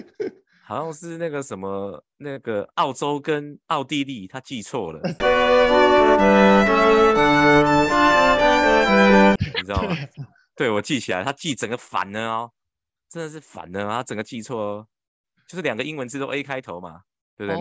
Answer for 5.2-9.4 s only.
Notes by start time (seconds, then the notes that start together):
5.20 B3 F#4 B4 D5
5.68 D4 F#4
5.98 A3
6.18 G3 B4 E5
6.65 A3 C#4 A4
7.15 D3 D4 F#5
7.66 A5
7.88 D4 F4 D5
8.14 C4
8.38 B3 D4 G5
8.63 A3 C5
8.84 G3 E4 B4
9.11 D4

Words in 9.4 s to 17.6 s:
你知道吗？对，我记起来，他记整个反了哦，真的是反了啊，他整个记错哦。就是两个英文字都 A 开头嘛，对不对？